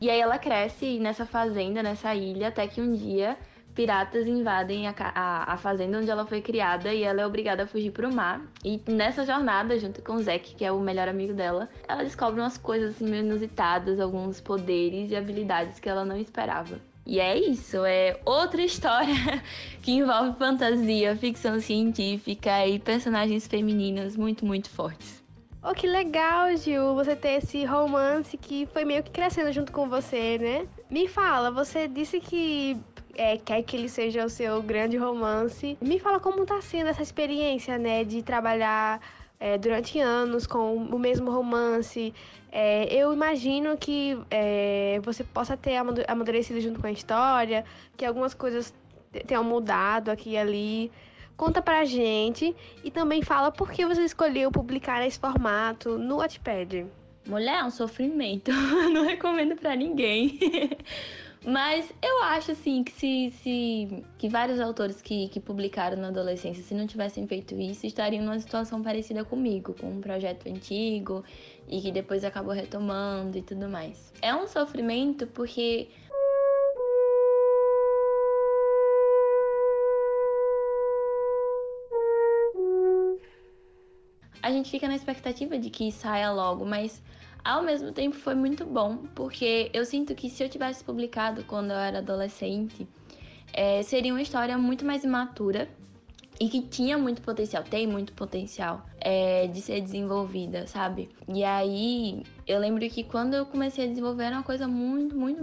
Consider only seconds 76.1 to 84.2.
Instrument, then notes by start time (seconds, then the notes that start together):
horn
76.10 C#5
76.75 B4
81.91 A#4
82.54 F#4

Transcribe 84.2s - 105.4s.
a gente fica na expectativa de que saia logo, mas ao mesmo tempo foi muito bom, porque eu sinto que se eu tivesse publicado quando eu era adolescente, é, seria uma história muito mais imatura e que tinha muito potencial, tem muito potencial é, de ser desenvolvida, sabe? E aí eu lembro que quando eu comecei a desenvolver era uma coisa muito, muito